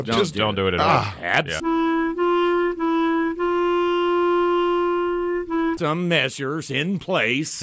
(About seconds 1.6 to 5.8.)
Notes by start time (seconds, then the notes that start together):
1.60 E4
2.14 F4
2.75 E4
3.36 F4
5.46 E4